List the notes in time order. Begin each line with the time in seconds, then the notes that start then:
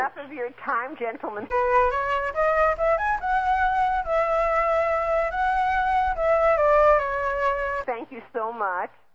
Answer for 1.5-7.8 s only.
1.50 B4
1.91 C#5
2.34 D#5
2.77 E5
2.97 G#5
3.20 F#5
4.04 E5
5.30 F#5
6.15 E5
6.57 D5
6.98 C#5